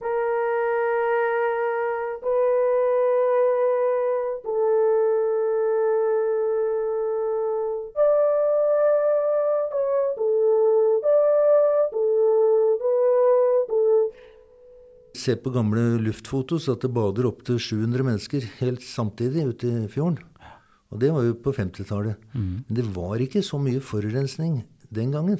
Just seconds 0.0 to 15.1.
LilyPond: \new Staff \with { instrumentName = "horn" } { \time 4/4 \tempo 4 = 136 ais'1~ | ais'4 b'2.~ | b'2 a'2~ | a'1~ |
a'2 d''2~ | d''2 cis''4 a'4~ | a'4 d''2 a'4~ | a'4 b'2 a'4 | }